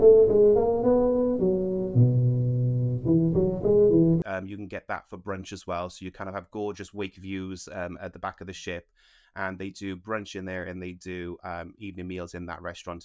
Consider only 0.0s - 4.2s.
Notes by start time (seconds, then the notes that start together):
0.00 A3
0.28 G#3
0.55 A#3
0.83 B3
1.39 F#3
1.94 B2
3.05 E3
3.34 F#3
3.63 G#3
3.90 E3